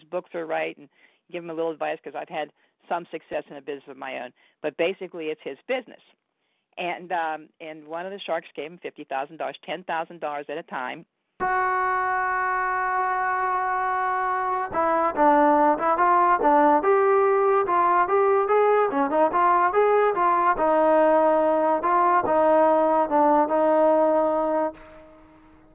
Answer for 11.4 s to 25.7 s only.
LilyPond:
\new Staff \with { instrumentName = "trombone" } { \time 4/4 \tempo 4 = 144 fis'1~ | fis'1 | e'4 d'4. e'8 f'4 | d'4 g'2 f'4 |
g'4 gis'4 cis'8 dis'8 f'4 | gis'4 f'4 dis'2~ | dis'4 f'4 dis'2 | d'4 dis'2. | }